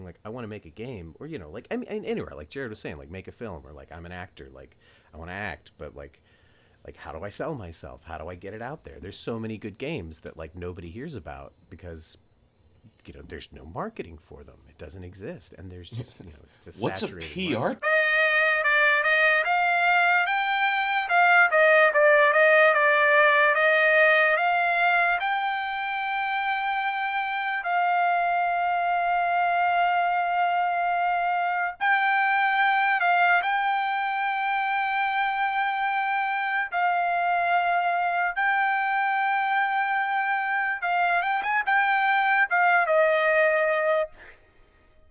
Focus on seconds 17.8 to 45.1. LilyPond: \new Staff \with { instrumentName = "trumpet" } { \time 4/4 \tempo 4 = 73 dis''4 d''8 dis''8 f''4 g''4 | f''8 dis''8 d''8 dis''8 d''4 dis''4 | f''4 g''2. | f''1~ |
f''4 g''4. f''8 g''4~ | g''2. f''4~ | f''4 g''2. | f''8 g''16 gis''16 g''4 f''8 dis''4. | }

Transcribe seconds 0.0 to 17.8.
like, I want to make a game, or you know, like I mean, anywhere, like Jared was saying, like make a film, or like I'm an actor, like I want to act, but like like how do I sell myself? How do I get it out there? There's so many good games that like nobody hears about because you know there's no marketing for them. It doesn't exist, and there's just you know it's a what's a PR market.